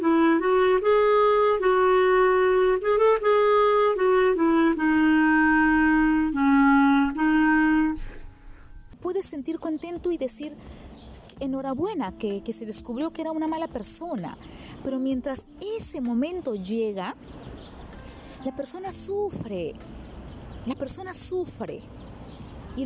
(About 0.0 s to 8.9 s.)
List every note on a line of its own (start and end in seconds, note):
0.00 0.39 E4
0.39 0.79 F#4
0.81 1.59 G#4
1.59 2.78 F#4
2.81 2.97 G#4
2.97 3.17 A4
3.21 3.95 G#4
3.95 4.35 F#4
4.35 4.74 E4
4.76 6.32 D#4
6.32 7.11 C#4
7.14 7.93 D#4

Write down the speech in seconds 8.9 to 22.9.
puede sentir contento y decir enhorabuena que, que se descubrió que era una mala persona. Pero mientras ese momento llega, la persona sufre, la persona sufre. Y